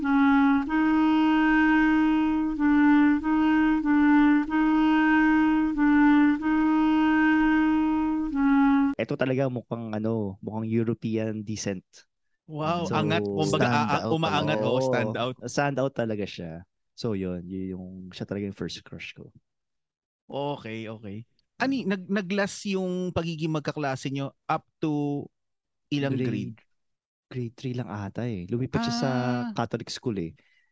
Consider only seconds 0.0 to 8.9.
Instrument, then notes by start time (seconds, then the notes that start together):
clarinet
0.00 C#4
0.66 D#4
2.56 D4
3.20 D#4
3.81 D4
4.47 D#4
5.74 D4
6.38 D#4
8.30 C#4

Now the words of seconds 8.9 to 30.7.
Ito talaga mukhang ano, mukhang European descent. Wow, So, angat. Kumbaga, a- umaangat. talaga. Oo, Oo. stand out. Stand out talaga siya. So yun yung siya talaga yung first crush ko. Okay, okay. Ani, nag naglas yung pagiging magkaklase nyo up to ilang grade? Grade 3 lang ata eh. Lumipat siya sa Ah. Catholic school eh.